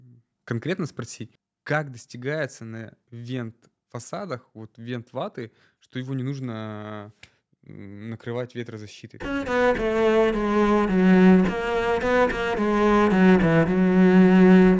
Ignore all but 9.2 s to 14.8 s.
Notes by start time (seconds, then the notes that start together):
9.24 C#4
9.47 B3
9.77 A3
10.33 G#3
10.88 F#3
11.48 A#3
12.01 B3
12.30 A#3
12.57 G#3
13.11 F#3
13.42 E3
13.66 F#3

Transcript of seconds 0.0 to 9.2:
конкретно спросить. Как достигается на вент-фасадах, вот вент-ваты, что его не нужно накрывать ветрозащитой.